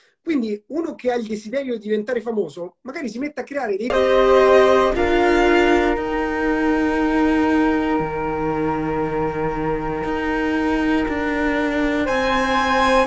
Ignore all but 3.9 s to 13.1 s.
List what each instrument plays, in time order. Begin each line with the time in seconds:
3.90 cello C4, viola G4, flute C5, violin D#5
4.94 cello D4, viola F4, flute A#4, violin F5
5.95 viola D#4, cello D#4, violin G5
8.00 cello D#3
10.04 cello D#4
11.08 cello D4
12.05 cello C4, flute C5, violin G#5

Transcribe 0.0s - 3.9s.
Quindi uno che ha il desiderio di diventare famoso, magari si mette a creare dei